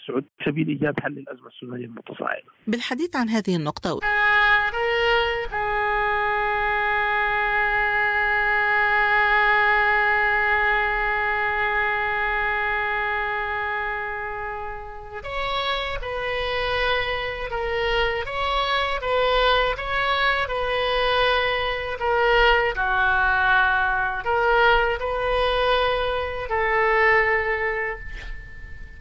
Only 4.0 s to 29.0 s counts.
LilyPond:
\new Staff \with { instrumentName = "oboe" } { \time 4/4 \tempo 4 = 80 gis'4 ais'4 gis'2~ | gis'1~ | gis'1~ | gis'2. cis''4 |
b'2 ais'4 cis''4 | b'4 cis''4 b'2 | ais'4 fis'2 ais'4 | b'2 a'2 | }